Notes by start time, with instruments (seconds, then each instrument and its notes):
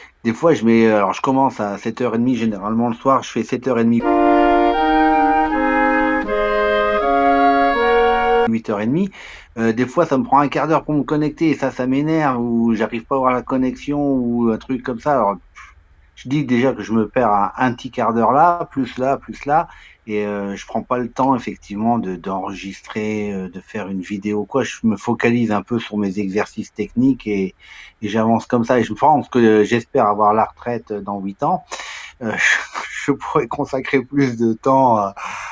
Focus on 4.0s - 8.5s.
4.00 bassoon D4, clarinet F4, oboe A#4, flute F5
4.72 clarinet D#4, bassoon D#4, flute G5
5.14 clarinet D4
5.32 clarinet D#4
5.49 bassoon C4, oboe G#4, flute G#5
6.23 bassoon G#3, clarinet G#4, oboe C5, flute D#5
7.00 bassoon C#4, oboe C#5, flute F5
7.73 bassoon A#3, clarinet A#4
7.79 flute F#5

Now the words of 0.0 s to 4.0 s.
des fois, je mets, alors je commence à 7h30, généralement le soir, je fais 7h30,